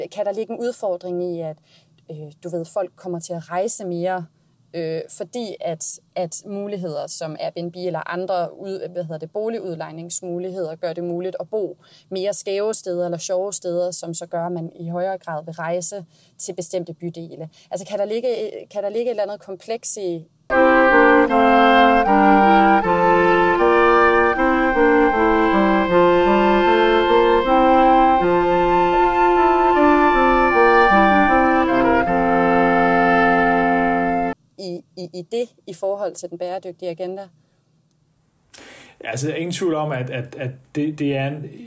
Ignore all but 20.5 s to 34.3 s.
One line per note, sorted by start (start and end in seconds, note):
20.50 20.90 C4
20.50 20.88 E4
20.50 21.27 G4
20.50 21.27 C5
20.88 21.28 A#3
20.88 21.27 D4
21.27 22.05 A3
21.27 22.04 C4
21.27 22.05 C5
21.27 22.03 F5
22.03 22.82 G3
22.03 22.42 D4
22.03 22.82 A#4
22.03 22.80 G5
22.42 22.80 E4
22.80 23.58 F3
22.80 24.33 F4
22.80 23.58 A4
22.80 23.57 A5
23.58 24.35 A#3
23.58 24.35 D5
23.58 25.88 G5
24.33 24.74 C4
24.33 24.72 E4
24.33 29.74 C5
24.73 25.11 A#3
24.73 25.11 D4
25.11 25.49 A3
25.11 25.89 E4
25.52 25.87 G3
25.87 26.24 F3
25.87 27.43 F4
25.87 27.43 A5
26.24 26.63 G3
26.65 27.04 A3
27.08 27.43 A#3
27.43 28.20 C4
27.43 28.18 E4
27.43 28.22 G5
28.18 28.97 F3
28.18 30.87 F4
28.18 30.50 A5
28.98 29.35 F4
29.35 29.74 E4
29.74 30.13 D4
29.74 31.66 D5
30.13 30.51 C4
30.50 30.89 A#3
30.50 31.65 G5
30.89 31.27 G3
30.89 31.10 E4
31.10 31.27 D4
31.27 31.66 C4
31.27 32.04 E4
31.66 32.06 C3
31.66 31.83 C5
31.66 34.33 F5
31.83 32.02 A#4
32.04 34.33 F3
32.04 34.33 C4
32.04 34.33 A4